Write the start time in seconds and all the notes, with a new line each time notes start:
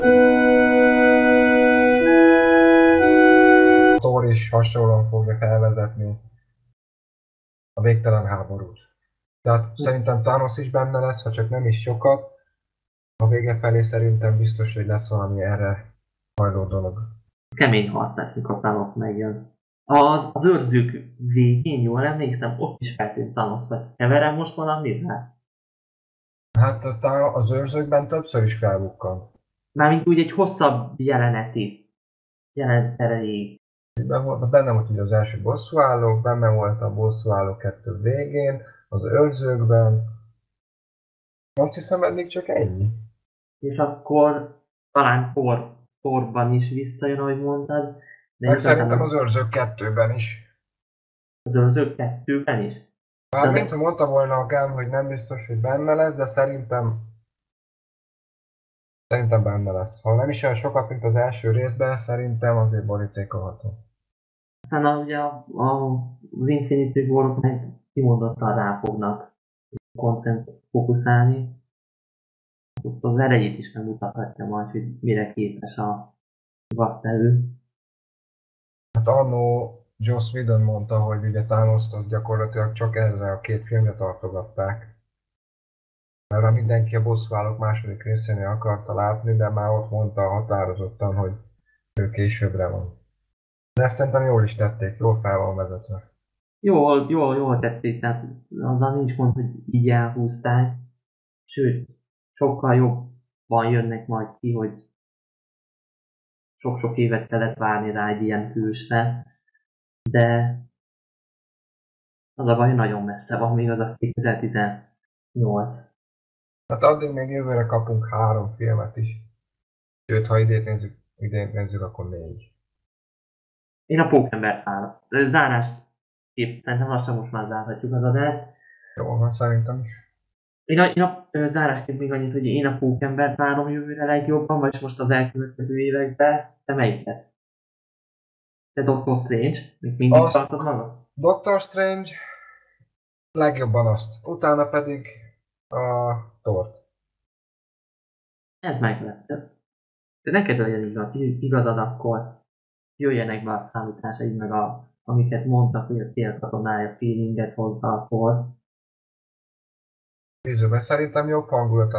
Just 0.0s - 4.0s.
0.00 B3 D#4 B4 F#5
1.99 E4 G#5
2.98 D#4 F#4 F#5